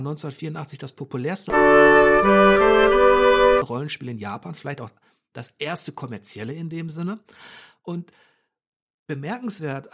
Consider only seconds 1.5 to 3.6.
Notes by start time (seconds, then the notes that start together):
1.50 D3 F#4 A4 D5
2.21 G3 G4 B4
2.58 A3 C5
2.89 B3 B4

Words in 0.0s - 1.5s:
1984 das populärste